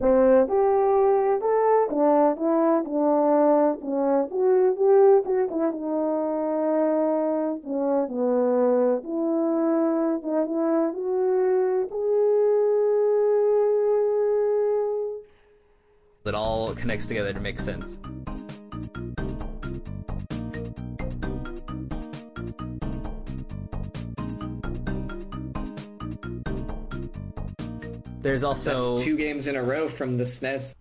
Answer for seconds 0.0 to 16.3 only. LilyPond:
\new Staff \with { instrumentName = "horn" } { \time 4/4 \tempo 4 = 126 c'4 g'2 a'4 | d'4 e'4 d'2 | cis'4 fis'4 g'4 fis'8 e'8 | dis'1 |
cis'4 b2 e'4~ | e'4. dis'8 e'4 fis'4~ | fis'4 gis'2.~ | gis'1 | }